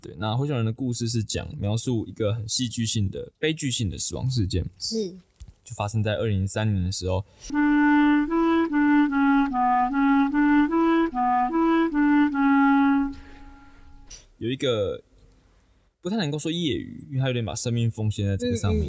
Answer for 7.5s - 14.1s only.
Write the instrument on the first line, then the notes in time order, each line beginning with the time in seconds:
clarinet
7.50 D4
8.27 E4
8.69 D4
9.08 C#4
9.49 B3
9.89 C#4
10.30 D4
10.68 E4
11.11 B3
11.49 E4
11.90 D4
12.30 C#4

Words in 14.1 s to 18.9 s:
有一个不太能够说业余，因为他有点把生命奉献在这个上面。